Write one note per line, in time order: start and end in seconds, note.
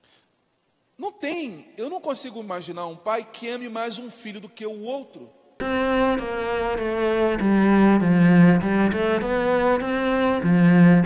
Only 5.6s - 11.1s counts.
5.60 6.18 C4
6.18 6.78 A#3
6.78 7.39 A3
7.40 8.00 G3
8.00 8.61 F3
8.61 8.91 G3
8.92 9.21 A3
9.21 9.80 B3
9.80 10.41 C4
10.43 11.03 F3